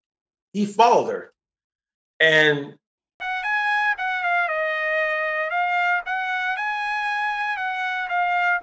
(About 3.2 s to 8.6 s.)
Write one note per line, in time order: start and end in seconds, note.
3.20 3.43 F#5
3.43 3.94 G#5
3.97 4.23 F#5
4.23 4.48 F5
4.48 5.50 D#5
5.50 6.01 F5
6.05 6.56 F#5
6.56 7.57 G#5
7.57 8.08 F#5
8.09 8.60 F5